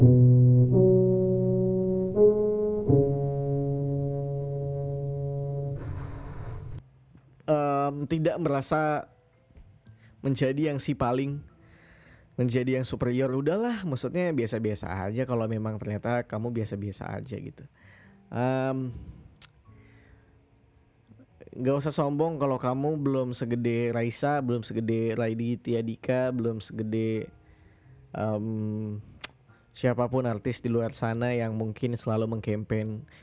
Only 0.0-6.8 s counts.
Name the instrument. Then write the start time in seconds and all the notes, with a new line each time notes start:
tuba
0.00 B2
0.72 F#3
2.14 G#3
2.88 C#3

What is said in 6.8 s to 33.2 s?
um, tidak merasa menjadi yang si paling menjadi yang superior. Udahlah maksudnya biasa-biasa aja kalau memang ternyata kamu biasa-biasa aja gitu. Um, nggak usah sombong kalau kamu belum segede Raisa belum segede Raidi Tiadika belum segede um, siapa pun artis di luar sana yang mungkin selalu mengkampen